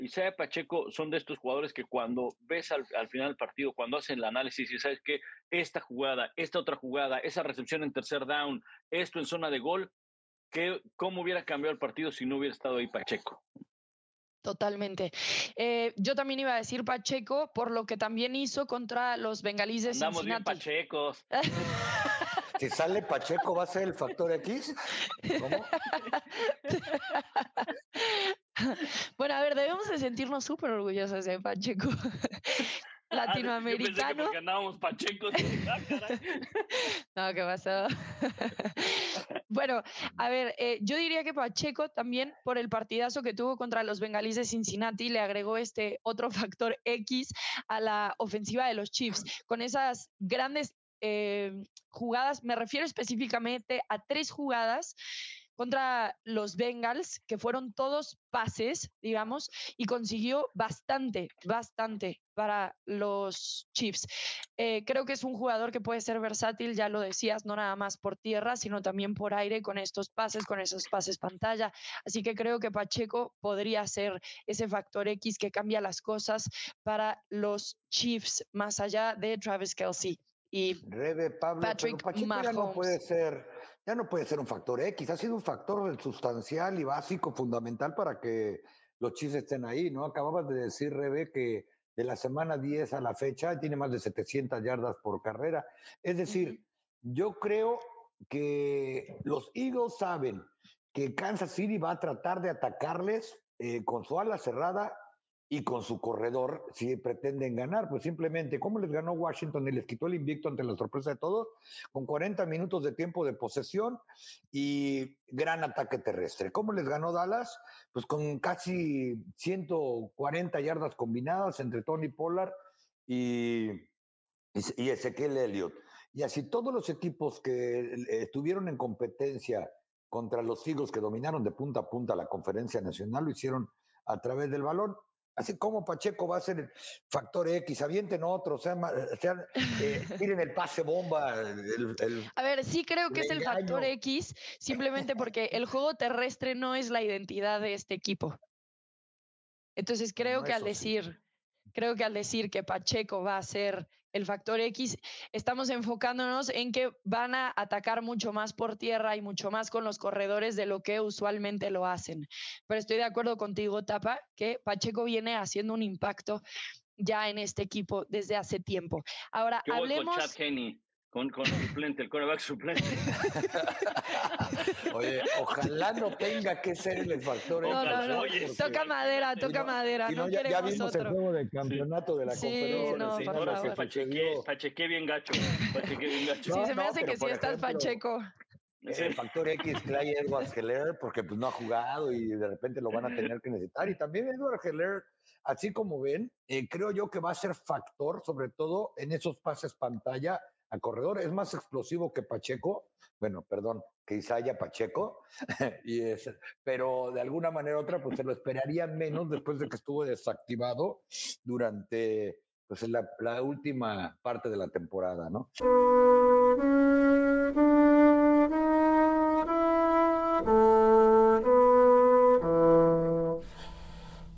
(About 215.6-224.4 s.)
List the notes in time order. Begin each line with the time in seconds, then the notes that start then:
215.60 B3
216.56 C#4
217.54 D4
218.49 D#4
219.46 E4
220.45 A3
221.42 B3
222.40 E3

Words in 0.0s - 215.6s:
Isaiah Pacheco son de estos jugadores que cuando ves al, final del partido, cuando hacen el análisis y sabes que esta jugada, esta otra jugada, esa recepción en tercer down, esto en zona de gol, ¿Cómo hubiera cambiado el partido si no hubiera estado ahí Pacheco? Totalmente. Eh, yo también iba a decir Pacheco por lo que también hizo contra los bengalíes de Andamos bien Pachecos. Si sale Pacheco, ¿va a ser el factor X? ¿Cómo? Bueno, a ver, debemos de sentirnos súper orgullosos de Pacheco. latinoamericano. Ah, ganábamos Pacheco. no, ¿qué pasó? Bueno, a ver, eh, yo diría que Pacheco también por el partidazo que tuvo contra los bengalíes de Cincinnati le agregó este otro factor X a la ofensiva de los Chiefs. Con esas grandes eh, jugadas, me refiero específicamente a tres jugadas contra los Bengals, que fueron todos pases, digamos, y consiguió bastante, bastante para los Chiefs. Eh, creo que es un jugador que puede ser versátil, ya lo decías, no nada más por tierra, sino también por aire con estos pases, con esos pases pantalla. Así que creo que Pacheco podría ser ese factor X que cambia las cosas para los Chiefs, más allá de Travis Kelsey. Y Rebe, Pablo, Patrick Pacheco ya no puede ser, ya no puede ser un factor X, ha sido un factor sustancial y básico, fundamental para que los Chiefs estén ahí, ¿no? Acababas de decir, Rebe, que de la semana 10 a la fecha tiene más de 700 yardas por carrera. Es decir, yo creo que los Eagles saben que Kansas City va a tratar de atacarles eh, con su ala cerrada y con su corredor si pretenden ganar. Pues simplemente, ¿cómo les ganó Washington y les quitó el invicto ante la sorpresa de todos? Con 40 minutos de tiempo de posesión y gran ataque terrestre. ¿Cómo les ganó Dallas? Pues con casi 140 yardas combinadas entre Tony Pollard y, y Ezequiel Elliott. Y así todos los equipos que estuvieron en competencia contra los Eagles que dominaron de punta a punta la conferencia nacional lo hicieron a través del balón Así como Pacheco va a ser el factor X, avienten otro, sean, eh, tiren el pase bomba. a ver, sí creo que es el factor X, simplemente porque el juego terrestre no es la identidad de este equipo. Entonces creo que al decir, creo que al decir que Pacheco va a ser el factor X, estamos enfocándonos en que van a atacar mucho más por tierra y mucho más con los corredores de lo que usualmente lo hacen. Pero estoy de acuerdo contigo, Tapa, que Pacheco viene haciendo un impacto ya en este equipo desde hace tiempo. Ahora, hablemos... Con, con suplente, el coreback suplente. Oye, ojalá no tenga que ser el factor. No, no, no. toca madera, toca madera. No, ya, ya, vimos el juego de campeonato de la sí, conferencia. No, sí, ahora sí, pachequé, pachequé bien gacho. Pachequé bien gacho. sí, se me hace que sí estás Pacheco. El factor X, Clay Edwards Heller, porque pues no ha jugado y de repente lo van a tener que necesitar. Y también Edward Heller, así como ven, eh, creo yo que va a ser factor, sobre todo en esos pases pantalla a corredor. Es más explosivo que Pacheco, bueno, perdón, que Isaya Pacheco, y es, pero de alguna manera u otra, pues se lo esperaría menos después de que estuvo desactivado durante pues, la, la última parte de la temporada, ¿no?